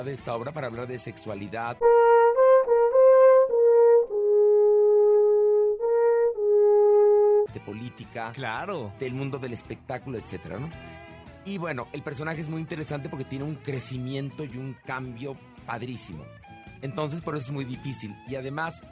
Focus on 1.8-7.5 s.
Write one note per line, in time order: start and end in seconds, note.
1.81 2.35 A#4
2.35 2.63 C5
2.66 2.91 A#4
2.91 3.48 C5
3.49 4.06 A#4
4.10 5.79 G#4
5.79 6.34 A#4
6.34 7.46 G#4